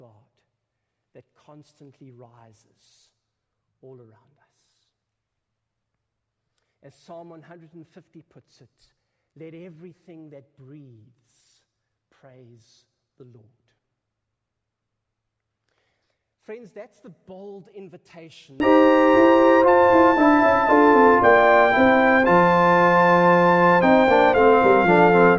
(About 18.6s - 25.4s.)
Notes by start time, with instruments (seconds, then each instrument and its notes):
18.60 tuba D#4, trombone G4, horn C5, trumpet A#5
19.14 tuba E4
19.63 trombone F4, tuba F4, trumpet A5
19.91 tuba E4
20.16 tuba D4, trombone E4, horn E5
20.42 tuba C#4
20.68 tuba D4, trombone F4, horn A4
20.93 tuba C4
21.21 tuba A#3, horn D5, trumpet G5
21.70 tuba C4, trombone E4, horn C5
22.25 tuba F3, trombone F4, trumpet A5
23.81 tuba C4, trombone D#4, trumpet G5
24.07 tuba A#3, trombone D4
24.34 tuba A3, trombone C4, trumpet F5
24.61 tuba G3, horn A#4
24.83 tuba F3, trombone D4, horn A4
25.12 trombone C4